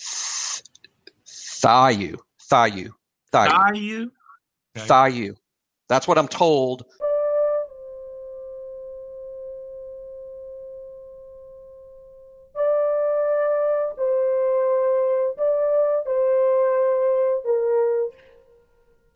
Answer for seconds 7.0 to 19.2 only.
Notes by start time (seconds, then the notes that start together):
7.00 D5
7.68 C5
12.55 D5
13.97 C5
15.37 D5
16.05 C5
17.44 A#4